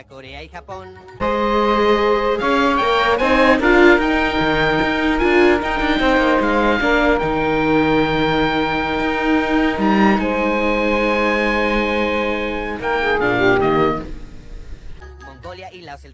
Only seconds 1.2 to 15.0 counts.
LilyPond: <<
  \new Staff \with { instrumentName = "oboe" } { \time 4/4 \tempo 4 = 150 dis''2. f''4 | g''4 gis''4 f''4 g''4~ | g''2 gis''4 g''4~ | g''4 f''2 g''4~ |
g''1~ | g''4. ais''4 gis''4.~ | gis''1~ | gis''4 g''4 f''4 dis''4 | }
  \new Staff \with { instrumentName = "saxophone" } { \time 4/4 c''2. cis''4~ | cis''4 c''4 ais'2~ | ais'1 | c''2 ais'2~ |
ais'1~ | ais'2~ ais'8 c''4.~ | c''1~ | c''4 ais'8 gis'4 g'4. | }
  \new Staff \with { instrumentName = "viola" } { \time 4/4 gis'1 | ais'4 dis'4 f'4 dis'4~ | dis'2 f'4 dis'4~ | dis'2 d'4 dis'4~ |
dis'1~ | dis'1~ | dis'1~ | dis'2 d'4 ais4 | }
  \new Staff \with { instrumentName = "cello" } { \time 4/4 gis2. cis'4 | ais4 c'4 d'4 dis'4 | dis4 dis'4 d'4 dis'8 d'8 | c'8 ais8 gis4 ais4 dis4~ |
dis2.~ dis8 dis'8~ | dis'4. g4 gis4.~ | gis1~ | gis4 ais4 ais,4 dis4 | }
>>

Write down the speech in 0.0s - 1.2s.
Corea y Japón,